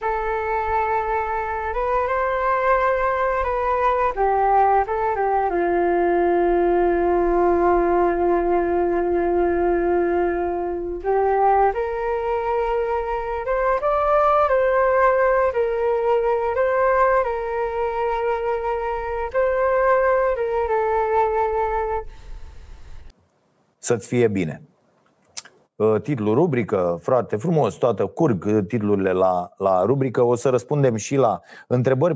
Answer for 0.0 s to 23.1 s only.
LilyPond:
\new Staff \with { instrumentName = "flute" } { \time 4/4 \tempo 4 = 87 a'2~ a'8 b'8 c''4~ | c''4 b'4 g'4 a'8 g'8 | f'1~ | f'1 |
g'4 ais'2~ ais'8 c''8 | d''4 c''4. ais'4. | c''4 ais'2. | c''4. ais'8 a'2 | }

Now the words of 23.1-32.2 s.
să-ți fie bine. Uh, titlu rubrică, frate, frumos, toată curg uh, titlurile la, la rubrică. O să răspundem și la întrebări.